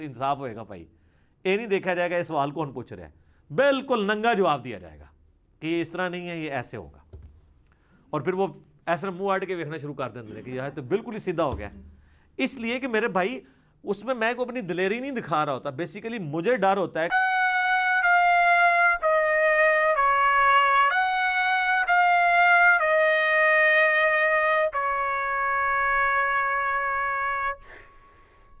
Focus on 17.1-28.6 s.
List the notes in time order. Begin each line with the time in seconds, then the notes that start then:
17.10 F#5
18.02 F5
19.02 D#5
19.95 C#5
20.90 F#5
21.87 F5
22.79 D#5
24.73 C#5